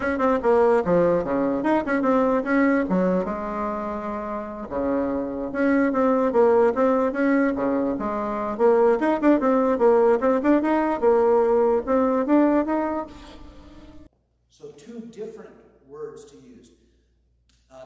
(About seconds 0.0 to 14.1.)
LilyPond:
\new Staff \with { instrumentName = "bassoon" } { \time 4/4 \tempo 4 = 147 cis'8 c'8 ais4 f4 cis4 | dis'8 cis'8 c'4 cis'4 fis4 | gis2.~ gis8 cis8~ | cis4. cis'4 c'4 ais8~ |
ais8 c'4 cis'4 cis4 gis8~ | gis4 ais4 dis'8 d'8 c'4 | ais4 c'8 d'8 dis'4 ais4~ | ais4 c'4 d'4 dis'4 | }